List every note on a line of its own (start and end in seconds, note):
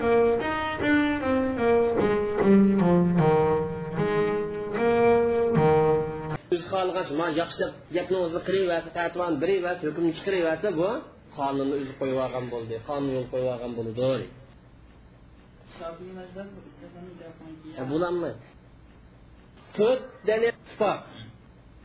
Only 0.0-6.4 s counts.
0.00 0.39 A#3
0.40 0.79 D#4
0.81 1.20 D4
1.20 1.57 C4
1.57 1.96 A#3
1.99 2.39 G#3
2.41 2.80 G3
2.80 3.18 F3
3.18 3.97 D#3
3.97 4.76 G#3
4.77 5.56 A#3
5.56 6.34 D#3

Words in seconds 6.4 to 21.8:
o'zi yaxshi deb gapni o'zi hukmni chiqaraversa bu qonunni o'zi qo'yib olgan bo'ldi qonun yo'l qo'yib olgan bo'lolmaydi to'rt dalil ittifoq.